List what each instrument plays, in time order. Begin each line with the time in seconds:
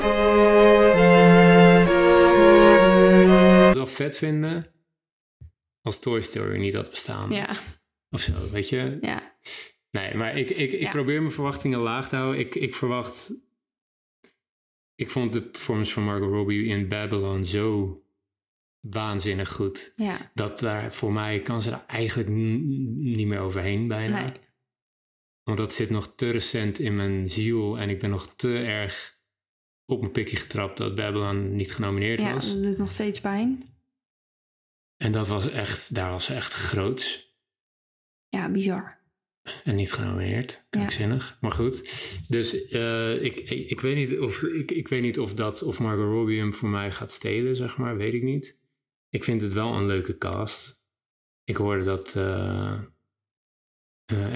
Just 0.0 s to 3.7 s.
0.00 cello G#3, viola G#4, violin C5 D#5
0.93 cello F3, viola A4, violin F5
1.85 cello A#3, viola F4, violin A#4 C#5
2.35 cello G#3
2.79 cello F#3, viola F#4
3.26 violin C5 D#5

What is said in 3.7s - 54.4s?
wel vet vinden als Toy Story niet had bestaan. Ja, Of zo, weet je? ja. Nee, maar ik, ik, ik Ja. probeer mijn verwachtingen laag te houden. Ik, ik verwacht... Ik vond de performance van Margot Robbie in Babylon zo waanzinnig goed. Ja, Dat daar voor mij kan ze daar eigenlijk niet meer overheen bijna. nee. Want dat zit nog te recent in mijn ziel. En ik ben nog te erg op mijn pikje getrapt dat Babylon niet genomineerd Ja, was. dat doet nog steeds pijn. En dat was echt, daar was ze echt groots. Ja, bizar. En niet genomineerd. Krankzinnig. Maar goed. Dus eh, ik, ik, ik, weet niet of, ik, ik weet niet of dat of Margot Robbie hem voor mij gaat stelen, zeg maar. Weet ik niet. Ik vind het wel een leuke cast. Ik hoorde dat eh, eh,